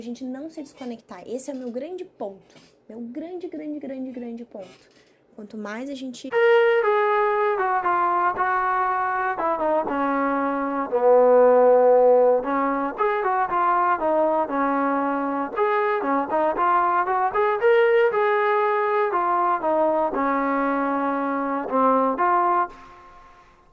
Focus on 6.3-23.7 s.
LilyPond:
\new Staff \with { instrumentName = "trombone" } { \time 4/4 \tempo 4 = 117 ais'4 gis'4. fis'8 f'4 | fis'2 e'8 dis'8 cis'4~ | cis'4 b2. | cis'4 gis'8 fis'8 f'4 dis'4 |
cis'2 gis'4 cis'8 dis'8 | f'4 fis'8 gis'8 ais'4 gis'4~ | gis'4 f'4 dis'4 cis'4~ | cis'2 c'4 f'4 | }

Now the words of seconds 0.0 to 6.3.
gente não se desconectar. Esse é o meu grande ponto. Meu grande, grande, grande, grande ponto. Quanto mais a gente